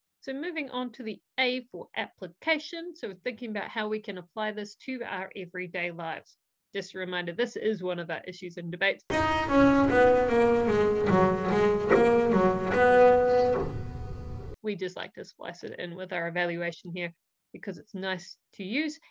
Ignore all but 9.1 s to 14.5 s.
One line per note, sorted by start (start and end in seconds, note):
9.10 9.48 D#4
9.48 9.89 C#4
9.90 10.29 B3
10.29 10.68 A#3
10.68 11.08 G#3
11.09 11.50 F#3
11.51 11.91 G#3
11.94 12.32 A#3
12.32 12.73 F#3
12.73 13.54 B3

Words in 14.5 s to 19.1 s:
We just like to splice it in with our evaluation here because it's nice to use.